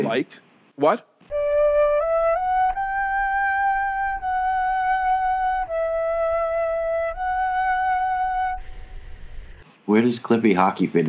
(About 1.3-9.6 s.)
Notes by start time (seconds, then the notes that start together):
1.30 D5
2.00 E5
2.35 F#5
2.74 G5
4.19 F#5
5.67 E5
7.13 F#5